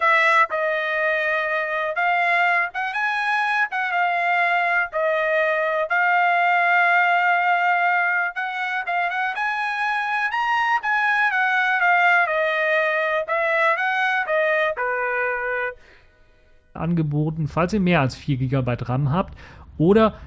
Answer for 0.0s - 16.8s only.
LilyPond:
\new Staff \with { instrumentName = "trumpet" } { \time 4/4 \tempo 4 = 122 e''4 dis''2. | f''4. fis''8 gis''4. fis''8 | f''2 dis''2 | f''1~ |
f''4 fis''4 f''8 fis''8 gis''4~ | gis''4 ais''4 gis''4 fis''4 | f''4 dis''2 e''4 | fis''4 dis''4 b'2 | }